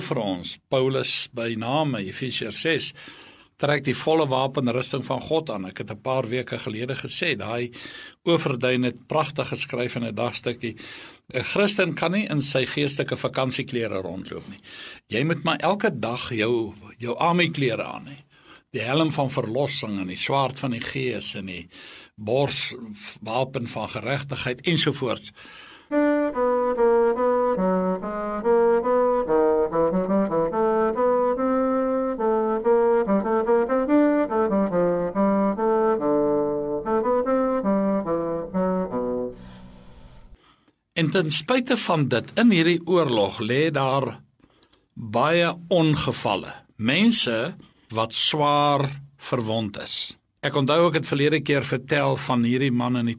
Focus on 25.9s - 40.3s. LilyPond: \new Staff \with { instrumentName = "bassoon" } { \time 4/4 \tempo 4 = 143 d'4 b4 ais4 b4 | fis4 gis4 ais4 b4 | dis4 e8 fis8 g8 e8 a4 | b4 c'2 a4 |
ais4 g8 a8 ais8 c'8 d'4 | a8 g8 f4 g4 a4 | d2 a8 b8 c'4 | g4 e4 fis4 b,4 | }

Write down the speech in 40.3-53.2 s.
En ten spyte van dit in hierdie oorlog lê daar baie ongevalle. Mense wat swaar verwond is. Ek onthou ek het verlede keer vertel van hierdie man in die